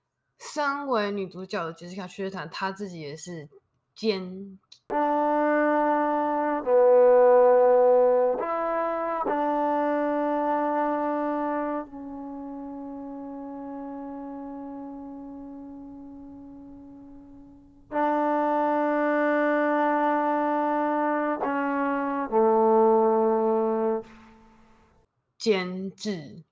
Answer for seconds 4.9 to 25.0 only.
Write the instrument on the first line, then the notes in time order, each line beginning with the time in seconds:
trombone
4.90 D4
6.64 B3
8.39 E4
9.27 D4
11.85 C#4
17.91 D4
21.43 C#4
22.29 A3